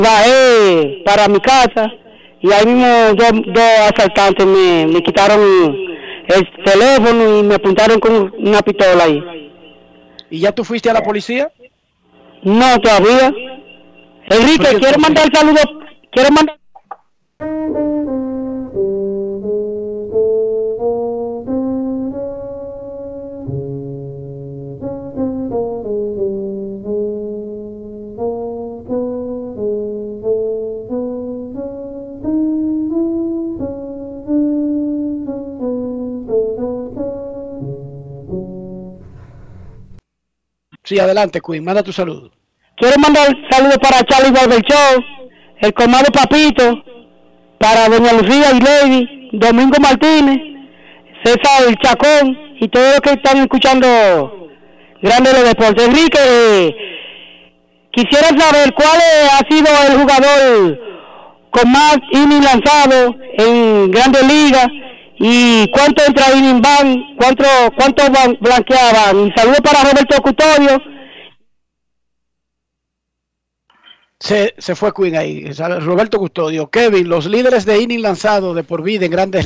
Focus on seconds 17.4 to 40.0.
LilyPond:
\new Staff \with { instrumentName = "tuba" } { \time 4/4 \tempo 4 = 89 dis'8 d'8 c'4 g4 gis4 | a4 ais4 c'4 cis'4~ | cis'4 cis2 cis'8 c'8 | ais8 gis8 g4 gis2 |
ais4 b4 gis4 a4 | b4 cis'4 dis'4 e'4 | cis'4 d'4. cis'8 b4 | a8 b8 cis'4 cis4 fis4 | }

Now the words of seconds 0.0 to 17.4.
bajé para mi casa, y ahí mismo dos, dos asaltantes me, me quitaron el teléfono y me apuntaron con una pistola ahí. ¿Y ya tú fuiste a la policía? No, todavía. Enrique, quiero mandar saludos, quiero mandar,